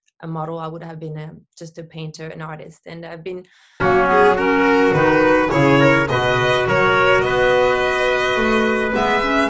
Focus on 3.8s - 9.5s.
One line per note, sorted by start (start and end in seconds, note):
3.80 4.91 F#3
3.80 4.06 A#3
3.80 4.35 C#4
3.80 4.06 F#4
4.06 4.35 B3
4.06 4.37 G#4
4.35 4.94 C#4
4.35 5.49 F#4
4.35 4.93 A#4
4.93 5.50 D#3
4.93 5.48 D#4
4.93 5.50 B4
5.48 6.09 C#3
5.48 6.05 E4
5.48 5.79 G#4
5.48 6.07 C#5
5.79 6.07 A#4
6.09 6.67 B2
6.09 8.92 F#4
6.09 6.67 B4
6.09 6.66 D#5
6.67 7.21 F#3
6.67 7.25 A#4
6.67 7.21 C#5
7.21 8.36 B3
7.21 9.49 B4
7.21 8.92 D#5
8.36 8.93 A3
8.92 9.49 G#3
8.92 9.20 B3
8.92 9.49 E5
9.22 9.49 C#4